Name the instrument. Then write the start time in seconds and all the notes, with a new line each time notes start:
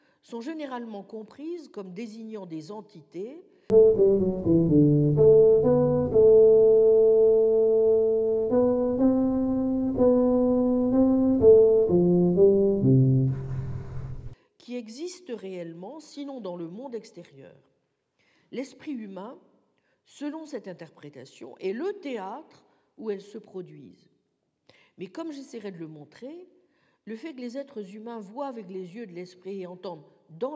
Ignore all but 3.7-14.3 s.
tuba
3.70 A3
3.97 G3
4.19 F#3
4.45 E3
4.68 D3
5.16 A3
5.62 B3
6.12 A3
8.50 B3
8.98 C4
9.97 B3
10.92 C4
11.40 A3
11.88 F3
12.35 G3
12.81 C3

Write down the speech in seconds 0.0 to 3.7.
sont généralement comprises comme désignant des entités